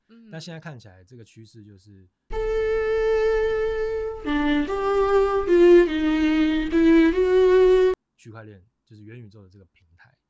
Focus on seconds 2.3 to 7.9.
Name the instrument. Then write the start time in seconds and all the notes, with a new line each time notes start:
viola
2.32 A4
4.25 D4
4.67 G4
5.47 F4
5.87 D#4
6.72 E4
7.13 F#4